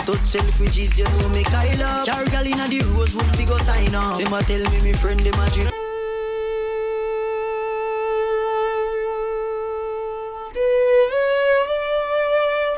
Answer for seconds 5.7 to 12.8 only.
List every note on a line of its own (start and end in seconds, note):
5.70 10.51 A4
10.55 11.10 B4
11.10 11.66 C#5
11.66 12.78 D5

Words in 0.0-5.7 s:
Touch selfridges, you know me Kyle up. Car girl in the Rosewood, we go sign up. Them a tell me, me friend, them a drink.